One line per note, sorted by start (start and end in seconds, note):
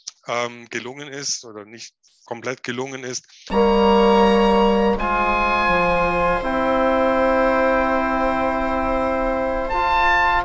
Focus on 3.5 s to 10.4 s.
3.50 4.95 G3
3.50 4.98 A#3
3.50 4.97 C#5
3.50 4.97 A#5
4.95 5.67 G#3
4.95 6.42 F4
4.95 10.44 C5
4.95 6.44 G#5
5.67 6.41 F3
6.41 9.70 C4
6.41 9.72 E4
6.41 9.69 G5
9.69 10.44 F4
9.69 10.42 A5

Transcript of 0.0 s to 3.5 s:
ähm, gelungen ist oder nicht komplett gelungen ist.